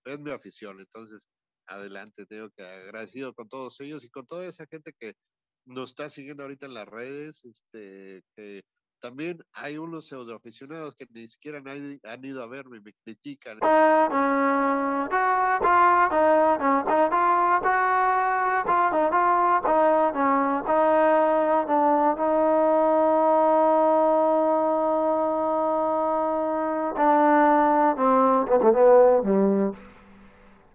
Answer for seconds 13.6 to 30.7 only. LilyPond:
\new Staff \with { instrumentName = "trombone" } { \time 4/4 \tempo 4 = 119 dis'4 cis'2 fis'4 | f'4 dis'4 cis'8 dis'8 f'4 | fis'2 f'8 dis'8 f'4 | dis'4 cis'4 dis'2 |
d'4 dis'2.~ | dis'1~ | dis'2~ dis'8 d'4.~ | d'8 c'4 b16 a16 b4 g4 | }